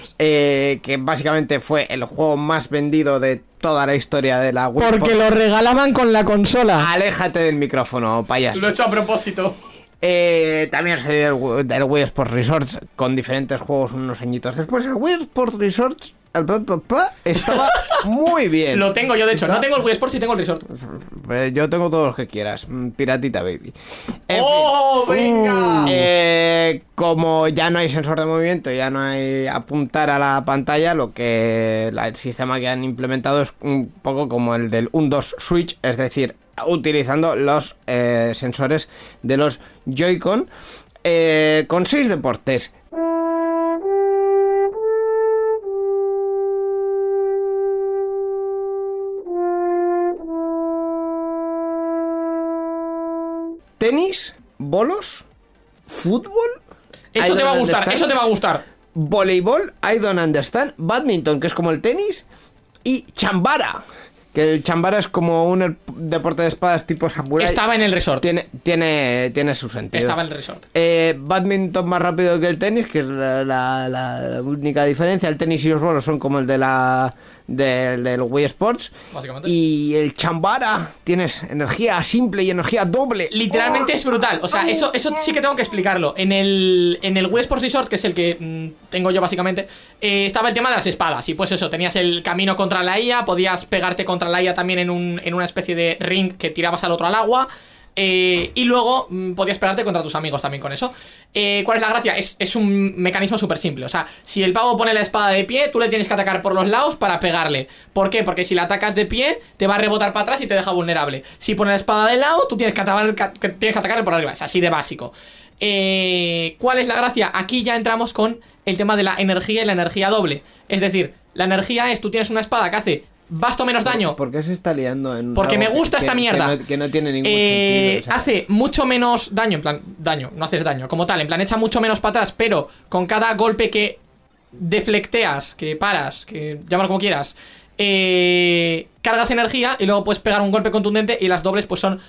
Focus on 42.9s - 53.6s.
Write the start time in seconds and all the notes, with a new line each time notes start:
42.92 E4
43.80 G4
44.72 A4
45.62 G4
49.25 F4
50.19 E4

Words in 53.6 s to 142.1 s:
tenis, bolos, fútbol. I Eso te va a gustar, understand, eso te va a gustar. Voleibol, I don't understand. Badminton, que es como el tenis. Y chambara. Que el chambara es como un er- deporte de espadas tipo samurai. Estaba en el Resort. Tiene, tiene, tiene su sentido. Estaba en el Resort. Eh, badminton más rápido que el tenis, que es la, la- la única diferencia. El tenis y los bolos son como el de la del, del Wii Sports. Básicamente. Y el chambara, tienes energía simple y energía doble. Literalmente ¡Oh! es brutal. O sea, eso, eso sí que tengo que explicarlo. En el, en el Wii Sports Resort, que es el que mm, tengo yo básicamente, eh, estaba el tema de las espadas. Y pues eso, tenías el camino contra la IA, podías pegarte contra la IA también en, un, en una especie de ring que tirabas al otro al agua. Eh, y luego mm, podías pegarte contra tus amigos también con eso. Eh, ¿Cuál es la gracia? Es, es un mecanismo súper simple. O sea, si el pavo pone la espada de pie, tú le tienes que atacar por los lados para pegarle. ¿Por qué? Porque si la atacas de pie, te va a rebotar para atrás y te deja vulnerable. Si pone la espada de lado, tú tienes que, atacar, que- tienes que atacarle por arriba. Es así de básico. Eh, ¿Cuál es la gracia? Aquí ya entramos con el tema de la energía y la energía doble. Es decir, la energía es, tú tienes una espada que hace basto menos daño, ¿Por qué se está liando en Porque me gusta que- esta que mierda. no- Que no, tiene ningún Eh, sentido. o sea. hace mucho menos daño, en plan, daño, no haces daño, como tal, en plan, echa mucho menos para atrás, pero con cada golpe que deflecteas, que paras, que llámalo como quieras, eh, cargas energía y luego puedes pegar un golpe contundente y las dobles pues son